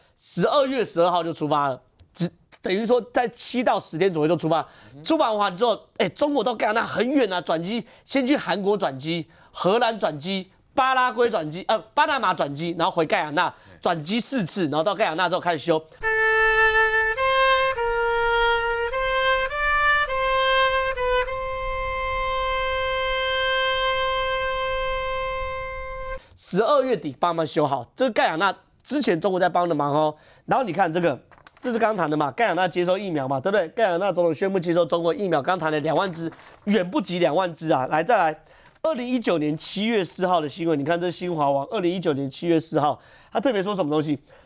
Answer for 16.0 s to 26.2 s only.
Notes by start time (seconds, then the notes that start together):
16.02 A4
17.16 C5
17.76 A#4
18.91 C5
19.49 D5
20.07 C5
20.96 B4
21.26 C5